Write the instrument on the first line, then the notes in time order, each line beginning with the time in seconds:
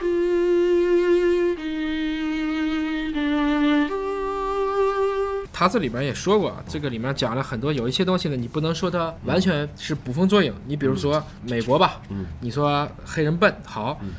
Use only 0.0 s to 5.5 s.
viola
0.00 F4
1.57 D#4
3.14 D4
3.89 G4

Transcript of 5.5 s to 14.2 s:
他这里边也说过，这个里面讲了很多，有一些东西呢，你不能说它完全是捕风捉影。你比如说美国吧，嗯你说黑人笨好，